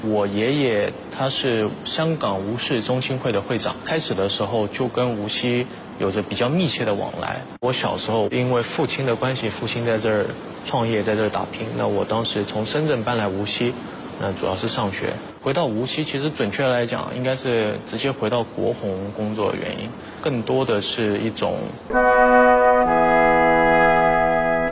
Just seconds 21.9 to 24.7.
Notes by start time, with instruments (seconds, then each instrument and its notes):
21.90 clarinet B3, bassoon B3, oboe F#4, flute D#5
22.84 bassoon E3, oboe G#4, flute E5